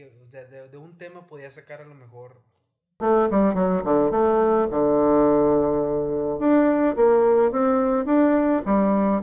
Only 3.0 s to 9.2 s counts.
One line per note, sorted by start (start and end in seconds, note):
3.00 3.28 A3
3.30 3.54 G3
3.54 3.82 F#3
3.84 4.10 D3
4.10 4.67 A3
4.70 6.39 D3
6.39 6.95 D4
6.96 7.51 A#3
7.51 8.05 C4
8.05 8.62 D4
8.65 9.22 G3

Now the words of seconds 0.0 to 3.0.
de, de un tema podía sacar a lo mejor